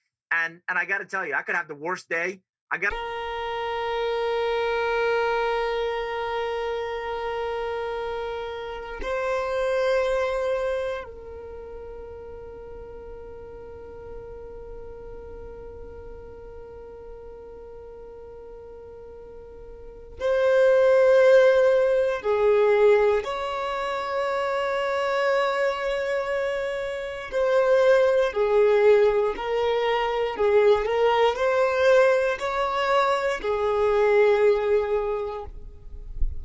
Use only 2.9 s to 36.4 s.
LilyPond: \new Staff \with { instrumentName = "violin" } { \time 4/4 \tempo 4 = 59 ais'1~ | ais'2 c''2 | ais'1~ | ais'1~ |
ais'4 c''2 gis'4 | cis''1 | c''4 gis'4 ais'4 gis'8 ais'8 | c''4 cis''4 gis'2 | }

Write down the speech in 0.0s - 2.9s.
and and i got to tell you i could have the worst day i get